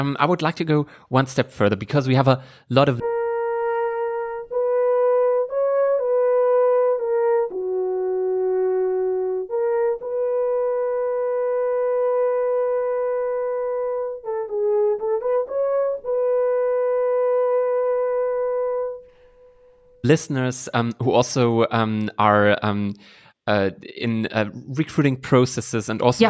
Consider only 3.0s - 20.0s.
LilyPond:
\new Staff \with { instrumentName = "horn" } { \time 4/4 \tempo 4 = 120 ais'2. b'4~ | b'4 cis''4 b'2 | ais'4 fis'2.~ | fis'4 ais'4 b'2~ |
b'1~ | b'2~ b'8 a'8 gis'4 | a'8 b'8 cis''4 b'2~ | b'1 | }